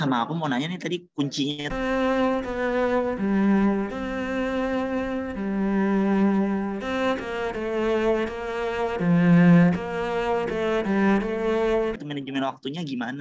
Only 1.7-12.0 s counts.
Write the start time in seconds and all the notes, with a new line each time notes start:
1.70 C4
2.44 B3
3.18 G3
3.90 C4
5.35 G3
6.81 C4
7.19 A#3
7.54 A3
8.27 A#3
8.99 F3
9.74 A#3
10.49 A3
10.84 G3
11.21 A3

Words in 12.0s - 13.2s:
tuh manajemen waktunya gimana